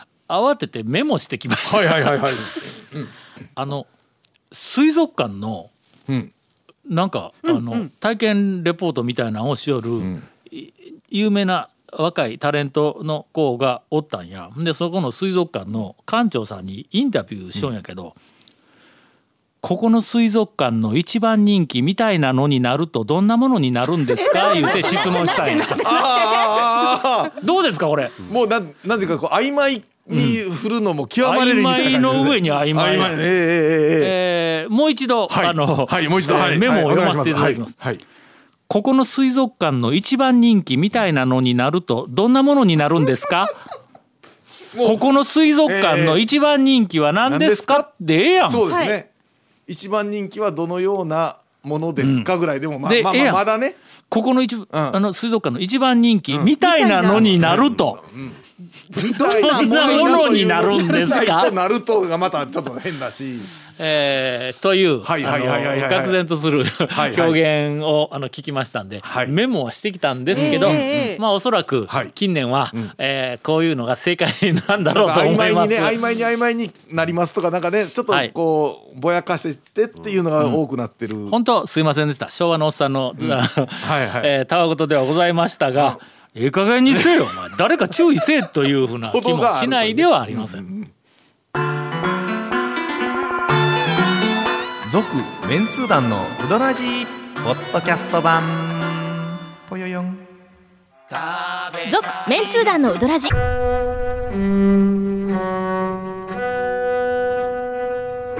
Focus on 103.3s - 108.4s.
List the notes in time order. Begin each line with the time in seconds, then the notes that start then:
103.31 B3
104.30 G3
105.32 F#3
106.34 B3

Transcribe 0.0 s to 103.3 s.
慌ててメモしてきました。はいはいはいはい。あの水族館の、ん。なんか、あの体験レポートみたいなのをしよる、い有名な若いタレントの子がおったんや。でそこの水族館の館長さんにインタビューしようんやけど、ここの水族館の一番人気みたいなのになるとどんなものになるんですか？言うて質問したんやあーあー。あどうですかこれ？ーもうなんなんていうかこう曖昧に振るのも極まれるみたいな感じで、曖昧の上に曖昧曖昧えええええええーもう一度、はい。あの、はいもう一度、えーはい。メモを読ませていただきます。はい。はい。ここの水族館の一番人気みたいなのになるとどんなものになるんですか？ここの水族館の一番人気は何ですか？何ですか？でええやん。そうですね、は一番人気はどのようなものですかぐらいでもまあまあまだね。ここの一、あの水族館の一番人気みたいなのになると、どんなものになるんですか？となるとがまたちょっと変だしえーという愕然とするいはい。表現をあの聞きましたんで、はい。メモはしてきたんですけど、ええええまあおそらくはい。近年は、えーこういうのが正解なんだろうと思います。にね曖昧に曖昧になりますとかなんかねちょっとはい。こうぼやかしてっていうのが多くなってる、本当すいませんでした。昭和のおっさんの、 はいはい。えーたわごとではございましたが、ええ加減にせよお前。誰か注意せえというふうな気もしないではありません。続メンツー団のウドラジーポッドキャスト版。ぽよよん。続メンツー団のウドラジ。